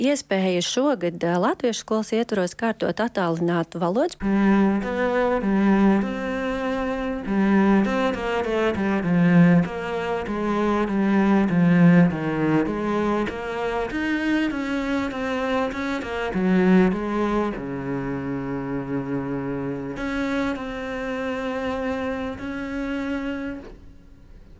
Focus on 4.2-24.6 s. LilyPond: \new Staff \with { instrumentName = "cello" } { \time 4/4 \tempo 4 = 99 g4 b4 g4 c'4~ | c'4 g4 c'8 ais8 a8 g8 | f4 ais4 gis4 g4 | f4 dis4 gis4 ais4 |
dis'4 cis'4 c'4 cis'8 ais8 | fis4 gis4 cis2~ | cis2 cis'4 c'4~ | c'2 cis'2 | }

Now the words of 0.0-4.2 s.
iespēja šogad uh, Latviešu skolas ietvaros kārtot attālinātu valodas